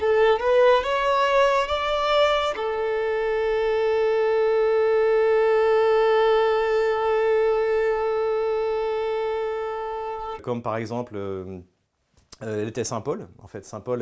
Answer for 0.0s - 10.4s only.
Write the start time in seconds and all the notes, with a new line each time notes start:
0.00 A4
0.40 B4
0.83 C#5
1.67 D5
2.56 A4